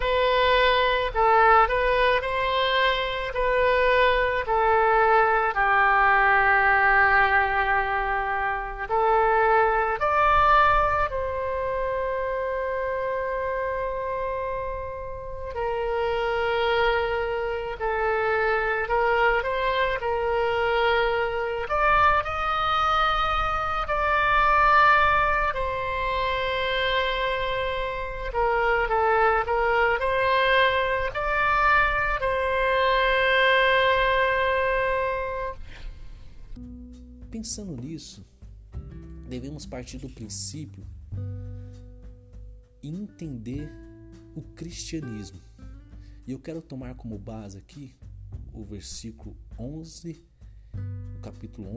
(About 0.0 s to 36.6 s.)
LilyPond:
\new Staff \with { instrumentName = "oboe" } { \time 4/4 \tempo 4 = 54 b'4 a'8 b'8 c''4 b'4 | a'4 g'2. | a'4 d''4 c''2~ | c''2 ais'2 |
a'4 ais'8 c''8 ais'4. d''8 | dis''4. d''4. c''4~ | c''4. ais'8 a'8 ais'8 c''4 | d''4 c''2. | }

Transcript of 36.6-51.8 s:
Pensando nisso, devemos partir do princípio e entender o cristianismo. E eu quero tomar como base aqui o versículo 11, o capítulo